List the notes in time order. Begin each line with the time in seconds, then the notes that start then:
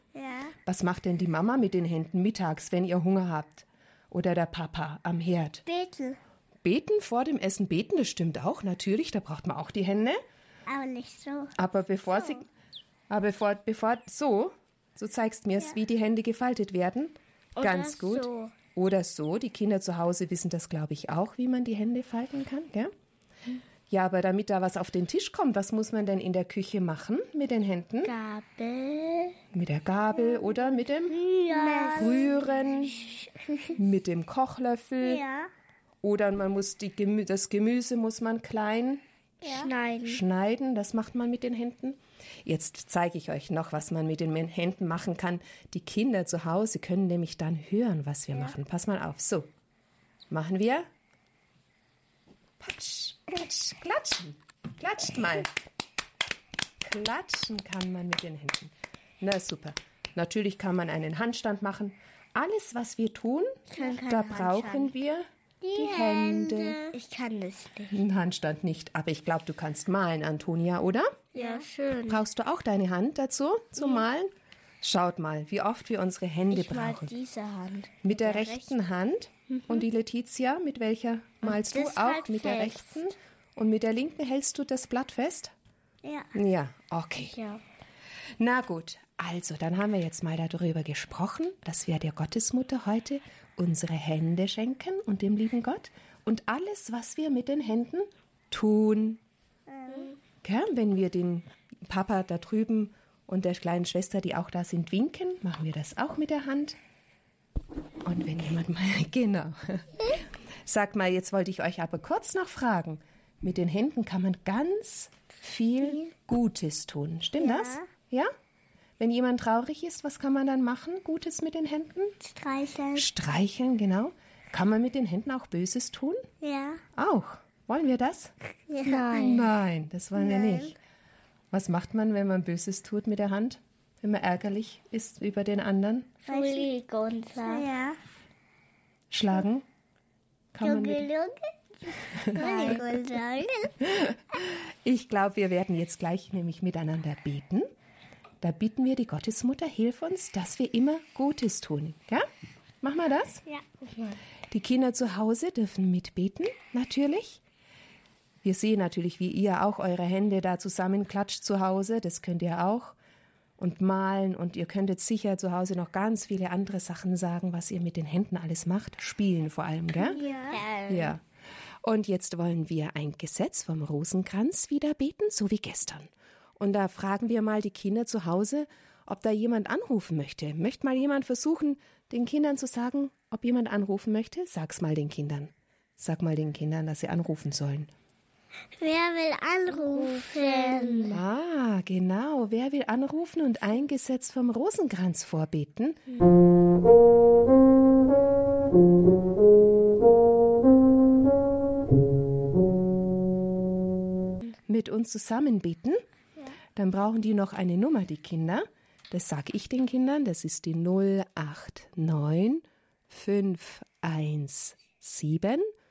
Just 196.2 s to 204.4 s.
196.20 F3
196.84 A#3
197.46 C4
198.08 C#4
198.72 F3
199.05 F#3
199.36 G#3
200.01 A#3
200.62 C4
201.24 C#4
201.90 C#3
202.53 F#3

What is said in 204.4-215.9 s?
Mit uns zusammen beten? Dann brauchen die noch eine Nummer, die Kinder. Das sage ich den Kindern. Das ist die 089 517